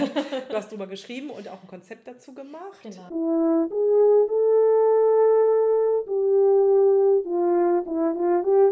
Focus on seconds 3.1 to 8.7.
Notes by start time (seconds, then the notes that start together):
3.10 E4
3.70 G#4
4.28 A4
6.06 G4
7.25 F4
7.86 E4
8.15 F4
8.43 G4